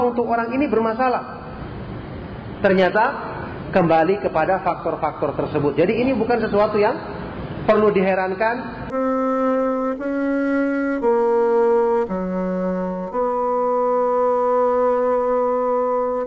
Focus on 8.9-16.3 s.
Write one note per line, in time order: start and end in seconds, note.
8.90 9.95 C4
9.99 11.01 C#4
11.01 12.06 A#3
12.08 13.11 F#3
13.11 16.26 B3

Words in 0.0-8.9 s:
untuk orang ini bermasalah? Ternyata kembali kepada faktor-faktor tersebut. Jadi ini bukan sesuatu yang perlu diherankan.